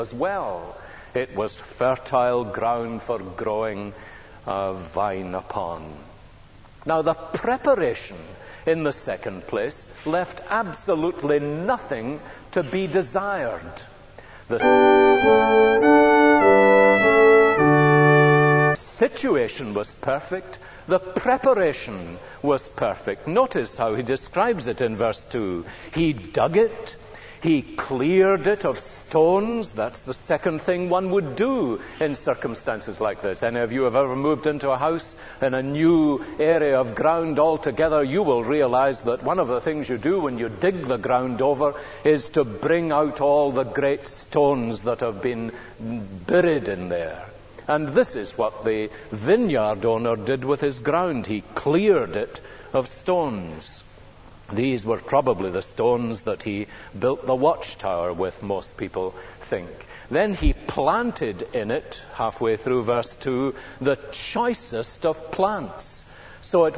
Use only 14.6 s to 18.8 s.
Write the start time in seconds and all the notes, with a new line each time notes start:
14.60 B3 D4 G4 G5
15.21 A3 C#4 A4
15.80 D4 F#5
16.40 G3 B4 E5
16.98 A3 C#4 A4
17.57 D3 F#4 D5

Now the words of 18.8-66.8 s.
situation was perfect. The preparation was perfect. Notice how he describes it in verse 2. He dug it. He cleared it of stones. That's the second thing one would do in circumstances like this. Any of you have ever moved into a house in a new area of ground altogether, you will realize that one of the things you do when you dig the ground over is to bring out all the great stones that have been buried in there. And this is what the vineyard owner did with his ground. He cleared it of stones. These were probably the stones that he built the watchtower with, most people think. Then he planted in it, halfway through verse 2, the choicest of plants. So it